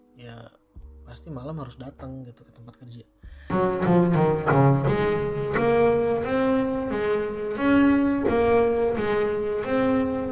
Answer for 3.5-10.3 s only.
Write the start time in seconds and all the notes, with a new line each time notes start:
3.50 F#3
3.85 F3
4.14 D#3
4.51 C#3
4.87 G#3
5.57 A#3
6.24 C4
6.90 G#3
7.57 C#4
8.28 A#3
8.97 G#3
9.64 C4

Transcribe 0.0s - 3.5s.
ya pasti malam harus datang gitu ke tempat kerja.